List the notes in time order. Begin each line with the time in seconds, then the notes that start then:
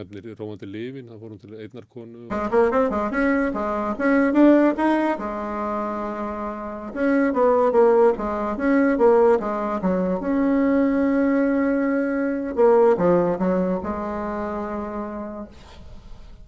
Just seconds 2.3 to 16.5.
2.30 G#3
2.50 A#3
2.71 C4
2.90 G#3
3.11 C#4
3.53 G#3
3.98 C#4
4.33 D4
4.77 D#4
5.18 G#3
6.93 C#4
7.33 B3
7.72 A#3
8.17 G#3
8.57 C#4
8.98 A#3
9.39 G#3
9.81 F#3
10.20 C#4
12.55 A#3
12.97 F3
13.38 F#3
13.83 G#3